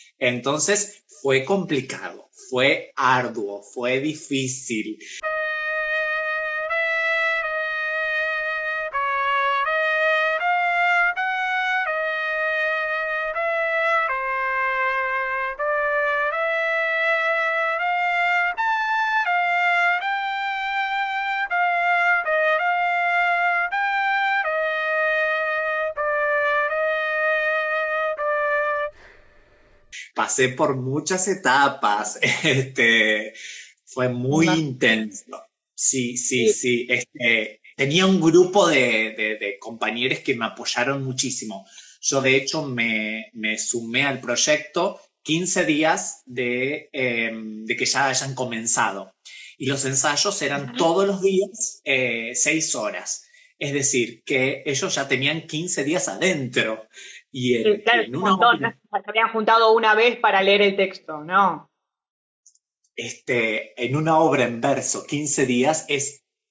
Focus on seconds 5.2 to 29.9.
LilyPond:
\new Staff \with { instrumentName = "trumpet" } { \time 4/4 \tempo 4 = 81 dis''2 e''4 dis''4~ | dis''4 cis''4 dis''4 f''4 | fis''4 dis''2 e''4 | c''2 d''4 e''4~ |
e''4 f''4 a''4 f''4 | g''2 f''4 dis''8 f''8~ | f''4 g''4 dis''2 | d''4 dis''2 d''4 | }